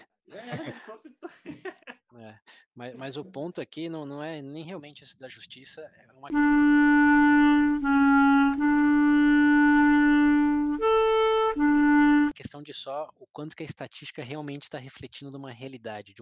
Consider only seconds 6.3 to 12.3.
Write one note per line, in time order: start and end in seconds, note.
6.30 7.80 D4
7.80 8.55 C#4
8.56 10.79 D4
10.79 11.54 A4
11.55 12.30 D4